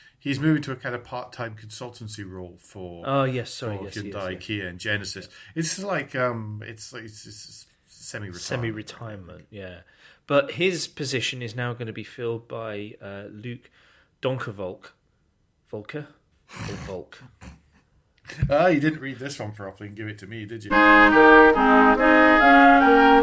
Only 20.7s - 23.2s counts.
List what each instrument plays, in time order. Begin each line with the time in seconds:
20.70 bassoon G#3, clarinet D#4, oboe G#4, flute C5
21.10 bassoon D#3, oboe G4, flute A#4
21.54 bassoon G#3, clarinet C4, oboe D#4, flute G#4
21.95 bassoon C4, clarinet D#4, oboe G#4, flute D#5
22.40 bassoon C#4, clarinet C#4, flute F5
22.80 bassoon A#3, oboe A#4, flute G5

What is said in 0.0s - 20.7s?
He's moving to a kind of part-time consultancy role for. Oh yes, sorry, for yes, Hyundai, yeah. Kia, and Genesis. It's like um, it's like it's, it's semi-retired. semi-retirement. Yeah, but his position is now going to be filled by uh, Luke Donkervolk, Volker, or Volk. Ah, you didn't read this one properly and give it to me, did you?